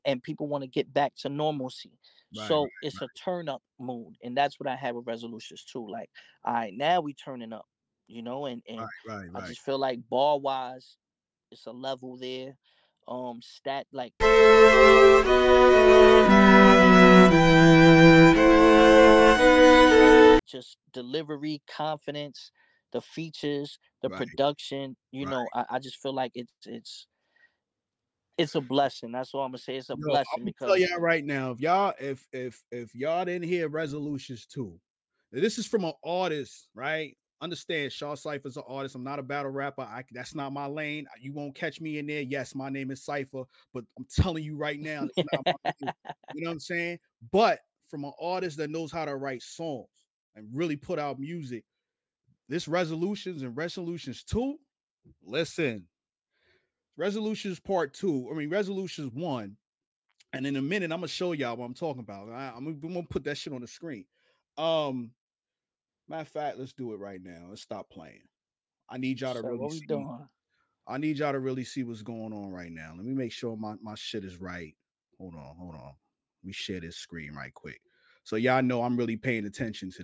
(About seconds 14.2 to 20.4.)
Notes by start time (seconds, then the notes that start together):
14.20 A3 A4 C5 E5
14.71 G4
15.23 B3 F#4 B4 D#5
15.73 A3
16.26 G3 B3 E5
16.78 F#3
17.29 E3 E4 G5
18.34 A3 C5 F#5
19.36 B3 D#4 B4
19.90 A4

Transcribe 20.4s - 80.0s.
just delivery confidence the features the right. production you right. know I, I, just feel like it's it's it's a blessing that's all i'm gonna say it's a Yo, blessing because tell y'all right now if y'all if if if y'all didn't hear resolutions too this is from an artist right understand Shaw Cypher's an artist. I'm not a battle rapper. I that's not my lane. You won't catch me in there. Yes, my name is Cypher, but I'm telling you right now, you know what I'm saying? But from an artist that knows how to write songs and really put out music. This resolutions and resolutions two, listen. Resolutions part two, I mean, resolutions one. And in a minute, I'm gonna show y'all what I'm talking about. I, am gonna, put that shit on the screen. Um, matter of fact, let's do it right now. Let's stop playing. I need y'all to so really what we see. Doing? I need y'all to really see what's going on right now. Let me make sure my, my shit is right. Hold on, hold on. Let me share this screen right quick. So y'all know I'm really paying attention to